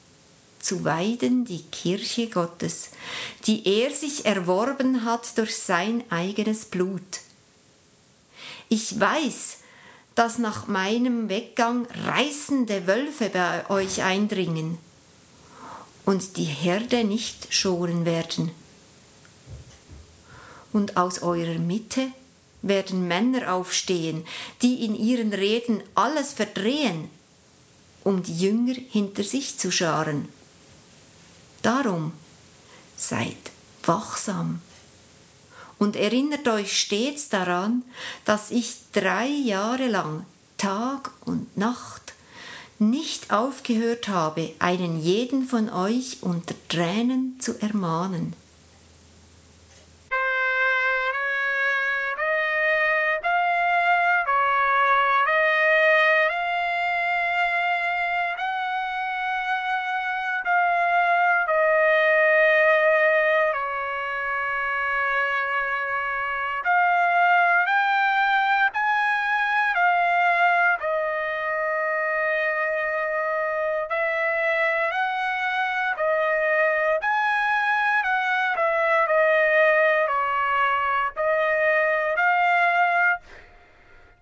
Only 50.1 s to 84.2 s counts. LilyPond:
\new Staff \with { instrumentName = "trumpet" } { \time 4/4 \tempo 4 = 58 c''4 cis''4 dis''4 f''4 | cis''4 dis''4 f''2 | fis''2 f''4 dis''4~ | dis''4 cis''2. |
f''4 g''4 gis''4 f''4 | dis''2. e''4 | fis''4 dis''4 gis''4 fis''8 e''8 | dis''4 cis''4 dis''4 f''4 | }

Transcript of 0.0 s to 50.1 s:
zu weiden die Kirche Gottes, die er sich erworben hat durch sein eigenes Blut. Ich weiß, dass nach meinem Weggang reißende Wölfe bei euch eindringen und die Herde nicht schonen werden. Und aus eurer Mitte werden Männer aufstehen, die in ihren Reden alles verdrehen, um die Jünger hinter sich zu scharen. Darum seid wachsam und erinnert euch stets daran, dass ich drei Jahre lang Tag und Nacht nicht aufgehört habe, einen jeden von euch unter Tränen zu ermahnen.